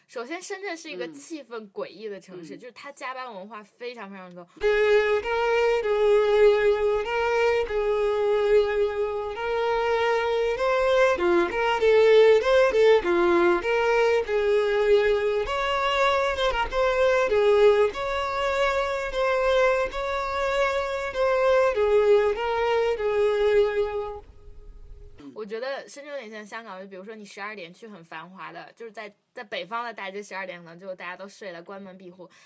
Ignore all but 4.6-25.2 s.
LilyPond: \new Staff \with { instrumentName = "violin" } { \time 4/4 \tempo 4 = 98 gis'4 ais'4 gis'2 | ais'4 gis'2~ gis'8. ais'16~ | ais'4.~ ais'16 c''4 f'8 ais'8 a'16~ | a'8. c''8 a'8 f'4 ais'4 gis'16~ |
gis'4.~ gis'16 cis''4. c''16 ais'16 c''16~ | c''8. gis'4 cis''2 c''16~ | c''4 cis''2 c''4 | gis'4 ais'4 gis'2 | }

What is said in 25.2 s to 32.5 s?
我觉得深圳有点像香港，就比如说你十二点去很繁华的，就是在在北方的大街，十二点可能就大家都睡了，关门闭户，